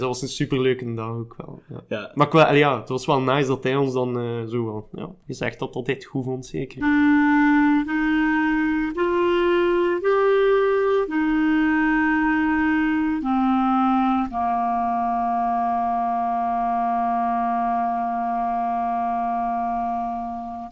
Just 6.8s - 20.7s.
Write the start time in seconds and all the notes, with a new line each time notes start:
6.80 D4
7.85 D#4
8.95 F4
10.01 G4
11.07 D#4
13.21 C4
14.30 A#3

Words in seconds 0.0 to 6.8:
Dat was een superleuke dag ook wel. Ja. ja. Maar qua, ja, het was wel nice dat hij ons dan eh, zo wel ja, gezegd dat altijd goed vond, zeker.